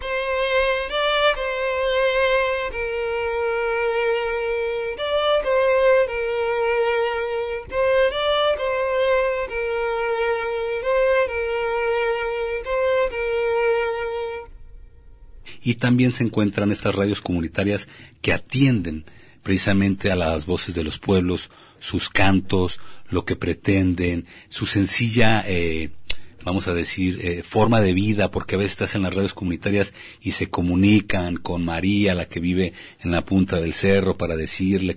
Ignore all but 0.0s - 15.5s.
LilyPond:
\new Staff \with { instrumentName = "violin" } { \time 4/4 \tempo 4 = 133 c''2 d''4 c''4~ | c''2 ais'2~ | ais'2. d''4 | c''4. ais'2~ ais'8~ |
ais'4 c''4 d''4 c''4~ | c''4 ais'2. | c''4 ais'2. | c''4 ais'2. | }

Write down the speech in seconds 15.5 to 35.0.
y también se encuentran estas radios comunitarias que atienden precisamente a las voces de los pueblos, sus cantos, lo que pretenden, su sencilla eh, vamos a decir, eh, forma de vida, porque a veces estás en las radios comunitarias y se comunican con María, la que vive en la punta del cerro, para decirle